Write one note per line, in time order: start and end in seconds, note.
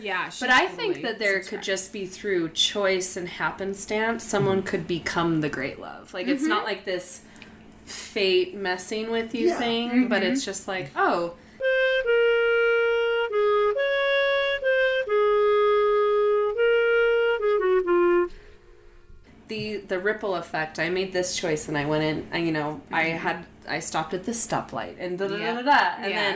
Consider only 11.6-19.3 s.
11.60 12.03 C5
12.04 13.30 A#4
13.30 13.73 G#4
13.74 14.60 C#5
14.61 15.04 C5
15.07 16.55 G#4
16.55 17.39 A#4
17.39 17.59 G#4
17.59 17.80 F#4
17.83 18.26 F4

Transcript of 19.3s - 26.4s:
the the ripple effect. I made this choice and I went in. And, you know, I mm-hmm. had I stopped at this stoplight and da da da da da, and Yeah.